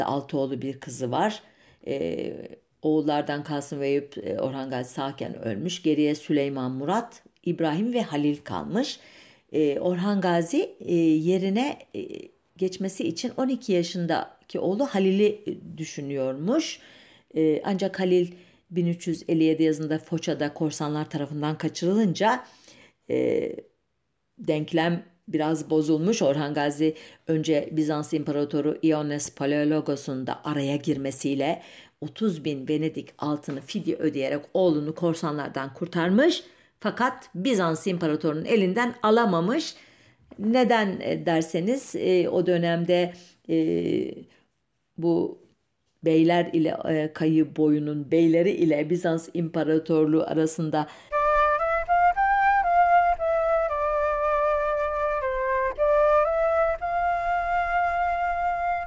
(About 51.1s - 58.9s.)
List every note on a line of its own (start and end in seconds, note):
51.11 51.59 D5
51.59 51.85 E5
51.87 52.13 F5
52.15 52.63 G5
52.63 53.15 F5
53.18 53.69 E5
53.69 55.21 D5
55.21 55.72 C5
55.77 56.24 D5
56.24 56.76 E5
56.80 58.87 F5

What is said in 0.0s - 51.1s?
altı oğlu bir kızı var. Ee, oğullardan Kasım ve Eyüp e, Orhan Gazi sağken ölmüş. Geriye Süleyman Murat, İbrahim ve Halil kalmış. Ee, Orhan Gazi e, yerine e, geçmesi için 12 yaşındaki oğlu Halil'i düşünüyormuş. Ee, ancak Halil 1357 yazında Foça'da korsanlar tarafından kaçırılınca e, denklem biraz bozulmuş. Orhan Gazi önce Bizans İmparatoru Ioannes Palaiologos'un da araya girmesiyle 30 bin Venedik altını fidye ödeyerek oğlunu korsanlardan kurtarmış. Fakat Bizans İmparatoru'nun elinden alamamış. Neden e, derseniz e, o dönemde e, bu beyler ile e, kayı boyunun beyleri ile Bizans İmparatorluğu arasında